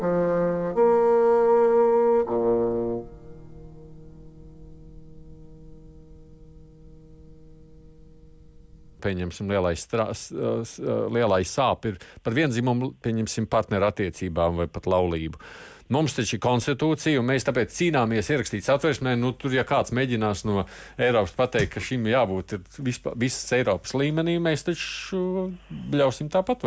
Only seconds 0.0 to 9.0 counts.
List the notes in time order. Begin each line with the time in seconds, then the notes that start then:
0.00 F3
0.74 A#3
2.26 A#2
3.00 D#3